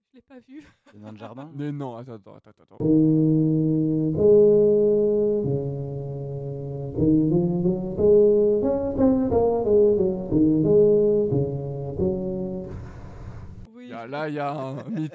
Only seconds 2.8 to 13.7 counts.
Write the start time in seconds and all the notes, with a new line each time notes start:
2.80 D#3
4.16 G#3
5.44 C#3
6.97 D#3
7.30 F3
7.63 F#3
7.97 G#3
8.62 C#4
8.97 C4
9.31 A#3
9.64 G#3
9.96 F#3
10.31 D#3
10.63 G#3
11.31 C#3
11.99 F#3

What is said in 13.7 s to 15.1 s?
Oui, Il y a- je- là, il y a un mythe.